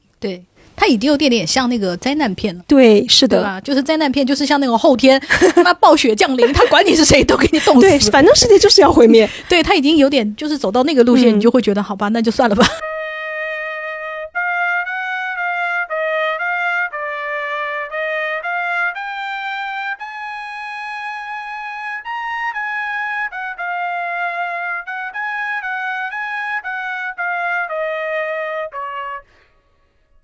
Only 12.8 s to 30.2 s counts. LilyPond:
\new Staff \with { instrumentName = "trumpet" } { \time 4/4 \tempo 4 = 117 dis''2. f''4 | fis''4 f''4 dis''4 f''4 | d''2 dis''4 f''4 | g''2 gis''2~ |
gis''2 ais''4 gis''4~ | gis''8 fis''8 f''2~ f''8 fis''8 | gis''4 fis''4 gis''4 fis''4 | f''4 dis''2 cis''4 | }